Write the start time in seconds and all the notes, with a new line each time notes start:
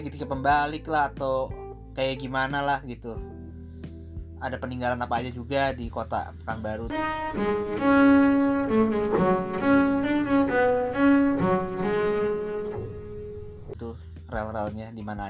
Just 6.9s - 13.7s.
6.90 D#4
7.36 G#3
7.78 C#4
8.68 A3
8.90 G#3
9.17 F#3
9.60 C#4
10.03 D4
10.25 C#4
10.49 B3
10.93 C#4
11.40 F#3
11.83 G#3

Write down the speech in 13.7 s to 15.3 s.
tuh rel-relnya di mana